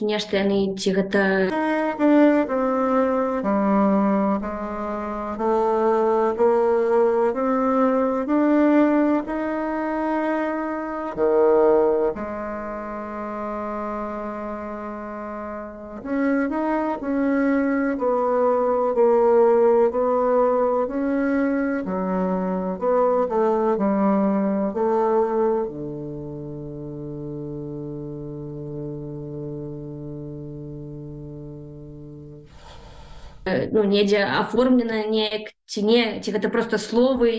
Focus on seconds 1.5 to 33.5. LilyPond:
\new Staff \with { instrumentName = "bassoon" } { \time 4/4 \tempo 4 = 62 dis'8 d'8 c'4 g4 gis4 | a4 ais4 c'4 d'4 | dis'2 dis4 gis4~ | gis2. cis'8 dis'8 |
cis'4 b4 ais4 b4 | cis'4 fis4 b8 a8 g4 | a4 d2.~ | d1 | }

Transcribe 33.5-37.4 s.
ну недзе аформлена неяк ці не ці гэта просто словы